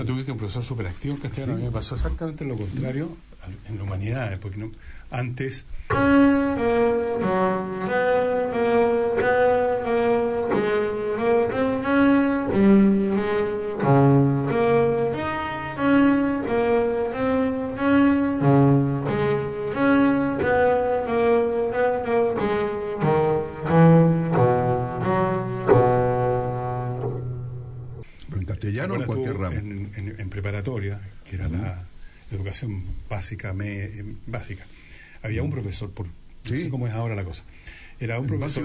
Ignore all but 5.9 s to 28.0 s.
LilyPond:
\new Staff \with { instrumentName = "double bass" } { \time 4/4 \tempo 4 = 91 cis'4 ais4 fis4 b4 | ais4 b4 ais4 gis4 | ais8 c'8 cis'4 g4 gis4 | cis4 ais4 dis'4 cis'4 |
ais4 c'4 cis'4 cis4 | gis4 cis'4 b4 ais4 | b8 ais8 gis4 dis4 e4 | b,4 fis4 b,2 | }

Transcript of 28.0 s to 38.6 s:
Pero en castellano o en ¿te acuerdas cualquier ramo. En, en- en preparatoria, que era la educación básica, me- eh, básica, había un profesor, por, no Sí. sé cómo es ahora la cosa. Era un profesor.